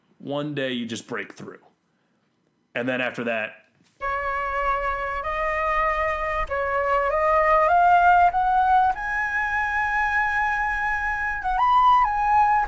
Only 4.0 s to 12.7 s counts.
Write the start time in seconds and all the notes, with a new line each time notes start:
4.00 C#5
5.22 D#5
6.49 C#5
7.10 D#5
7.68 F5
8.31 F#5
8.95 G#5
11.42 F#5
11.58 B5
12.04 G#5